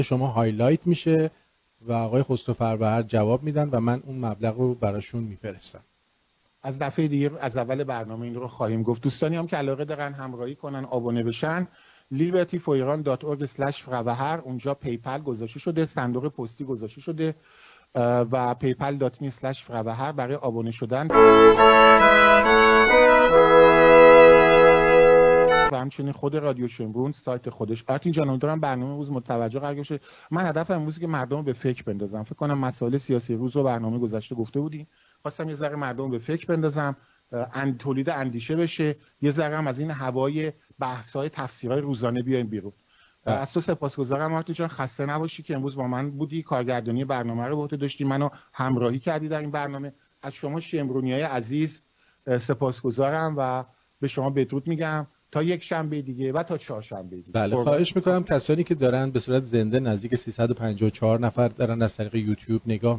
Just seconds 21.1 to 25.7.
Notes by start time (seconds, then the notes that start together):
21.10 A2 C#4 E4 A4
21.56 A3 E4 A4 C#5
21.98 G#3 B4 E5
22.43 A3 C#5 F#5
22.89 B3 D#4 B4
23.07 E5
23.28 E3 B3
23.34 G#4
25.47 A4 F#5